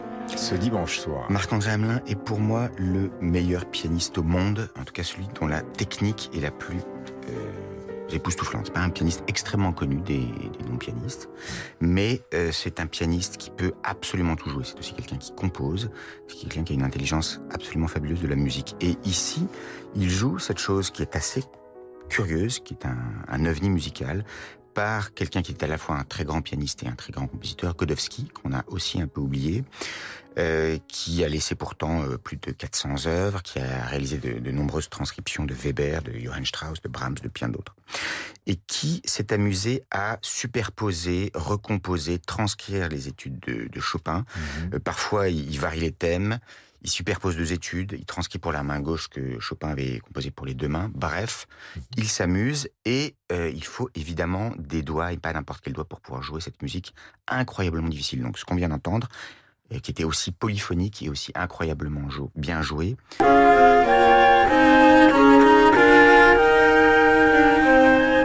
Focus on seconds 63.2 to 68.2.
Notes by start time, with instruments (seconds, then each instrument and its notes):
63.20 double bass C#4, cello F4, clarinet G#4, flute F5
63.52 double bass C4
63.82 double bass A#3, clarinet C#5, flute G5
64.47 double bass C4, cello D#4, clarinet C5, flute G#5
65.10 double bass C#4, cello C#4, clarinet G#4, flute A#5
65.42 cello D#4
65.74 double bass D4, cello F4, clarinet A#4, flute G#5
66.36 cello D#4, double bass D#4, flute G5
67.32 double bass D4
67.61 double bass C4, clarinet C5
67.96 flute G#5